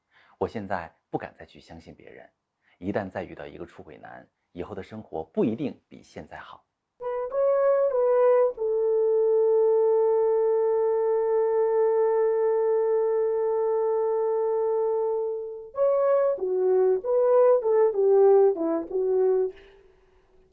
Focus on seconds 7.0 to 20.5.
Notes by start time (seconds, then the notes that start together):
7.00 B4
7.31 C#5
7.91 B4
8.57 A4
15.74 C#5
16.38 F#4
17.04 B4
17.62 A4
17.93 G4
18.55 E4
18.90 F#4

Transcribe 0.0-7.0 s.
我现在不敢再去相信别人，一旦再遇到一个出轨男，以后的生活不一定比现在好。